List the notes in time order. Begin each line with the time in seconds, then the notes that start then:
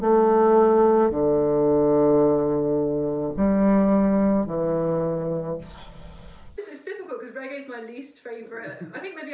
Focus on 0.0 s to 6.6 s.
0.00 A3
1.10 D3
3.36 G3
4.46 E3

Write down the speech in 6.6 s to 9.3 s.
just it's difficult because reggae's my least favorite. I think maybe